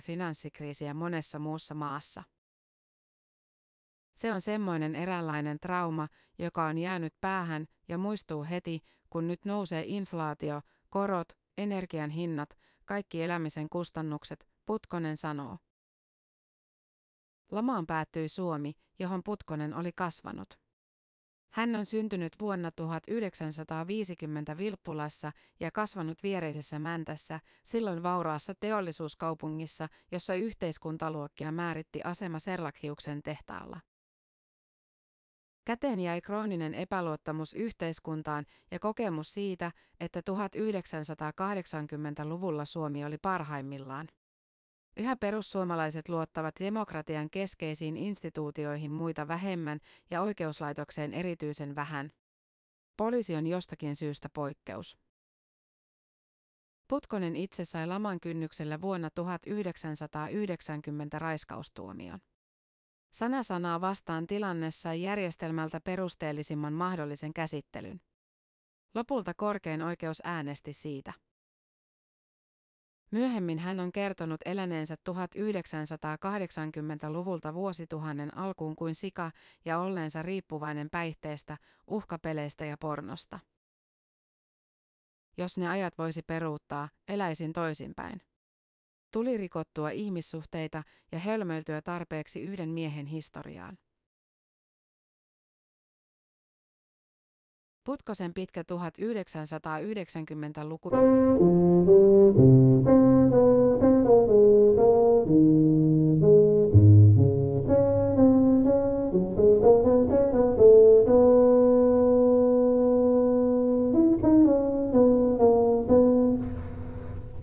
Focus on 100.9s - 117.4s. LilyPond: \new Staff \with { instrumentName = "tuba" } { \time 4/4 \tempo 4 = 124 c'4 f4 g4 c4 | c'4 b4 c'8 ais8 gis4 | ais4 dis2 gis4 | gis,4 cis4 cis'4 c'4 |
cis'4 fis8 gis8 ais8 b8 cis'8 b8 | a4 b2.~ | b2. e'8 dis'8 | cis'4 b4 ais4 b4 | }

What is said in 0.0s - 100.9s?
finanssikriisiä monessa muussa maassa. Se on semmoinen eräänlainen trauma, joka on jäänyt päähän ja muistuu heti, kun nyt nousee inflaatio, korot, energian hinnat, kaikki elämisen kustannukset, Putkonen sanoo. Lamaan päättyi Suomi, johon Putkonen oli kasvanut. Hän on syntynyt vuonna 1950 Vilppulassa ja kasvanut viereisessä Mäntässä, silloin vauraassa teollisuuskaupungissa, jossa yhteiskuntaluokkia määritti asema Serlakhiuksen tehtaalla. Käteen jäi krooninen epäluottamus yhteiskuntaan ja kokemus siitä, että 1980-luvulla Suomi oli parhaimmillaan. Yhä perussuomalaiset luottavat demokratian keskeisiin instituutioihin muita vähemmän ja oikeuslaitokseen erityisen vähän. Poliisi on jostakin syystä poikkeus. Putkonen itse sai laman kynnyksellä vuonna 1990 raiskaustuomion. Sana sanaa vastaan tilanne sai järjestelmältä perusteellisimman mahdollisen käsittelyn. Lopulta korkein oikeus äänesti siitä. Myöhemmin hän on kertonut eläneensä 1980-luvulta vuosituhannen alkuun kuin sika ja olleensa riippuvainen päihteestä, uhkapeleistä ja pornosta. Jos ne ajat voisi peruuttaa, eläisin toisinpäin. Tuli rikottua ihmissuhteita ja hölmöiltyä tarpeeksi yhden miehen historiaan. Putkosen pitkä 1990-luku